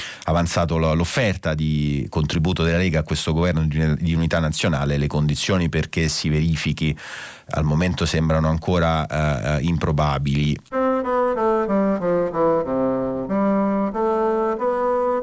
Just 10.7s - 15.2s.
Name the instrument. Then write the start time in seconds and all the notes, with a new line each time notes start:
bassoon
10.71 C4
11.03 B3
11.35 A3
11.67 G3
11.99 F3
12.32 E3
12.64 C3
13.27 G3
13.92 A3
14.57 B3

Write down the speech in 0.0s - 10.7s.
avanzato l'offerta di contributo della Lega a questo governo di unità nazionale, le condizioni perché si verifichi al momento sembrano ancora uh, improbabili.